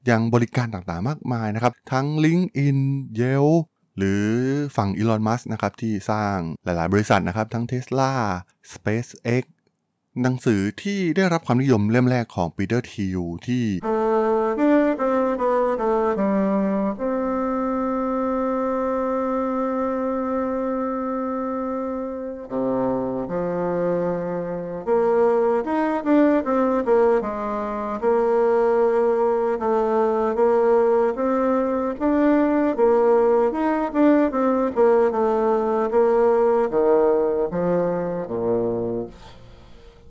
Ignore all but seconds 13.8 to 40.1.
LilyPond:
\new Staff \with { instrumentName = "bassoon" } { \time 4/4 \tempo 4 = 76 a4 d'8 c'8 b8 a8 g4 | c'1~ | c'2. c4 | f2 ais4 dis'8 d'8 |
c'8 ais8 gis4 ais2 | a4 ais4 c'4 d'4 | ais4 dis'8 d'8 c'8 ais8 a4 | ais4 dis4 f4 ais,4 | }